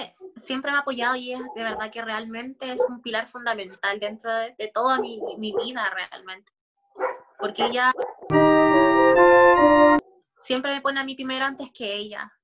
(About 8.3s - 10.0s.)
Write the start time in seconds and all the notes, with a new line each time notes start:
8.30 D#4 G4 D#5 A#5
8.71 E4 C#5
8.95 C5
9.15 F4 A5
9.56 D4 D5 A#5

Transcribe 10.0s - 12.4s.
siempre me pone a mí primero antes que ella.